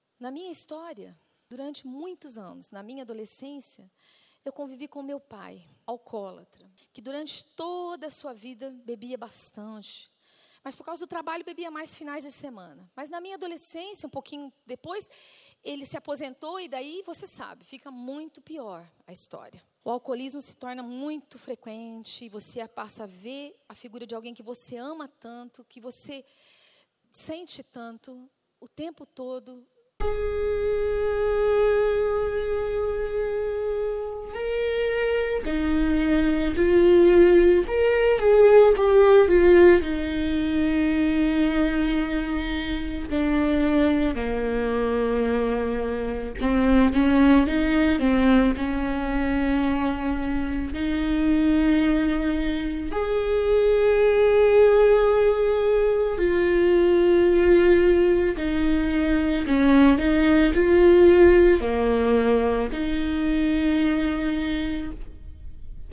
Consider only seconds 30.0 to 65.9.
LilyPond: \new Staff \with { instrumentName = "viola" } { \time 4/4 \tempo 4 = 55 gis'1 | ais'4 dis'4 f'4 ais'8 gis'8 | g'8 f'8 dis'2. | d'4 ais2 c'8 cis'8 |
dis'8 c'8 cis'2 dis'4~ | dis'4 gis'2. | f'2 dis'4 cis'8 dis'8 | f'4 ais4 dis'2 | }